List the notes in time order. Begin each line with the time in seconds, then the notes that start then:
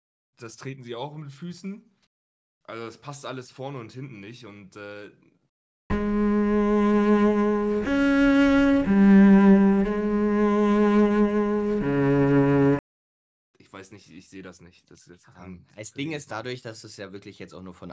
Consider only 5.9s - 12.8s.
5.90 G#3
7.85 C#4
8.86 G3
9.84 G#3
11.81 C#3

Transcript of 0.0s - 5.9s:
Das treten sie auch mit Füßen. Also das passt alles vorne und hinten nicht und äh,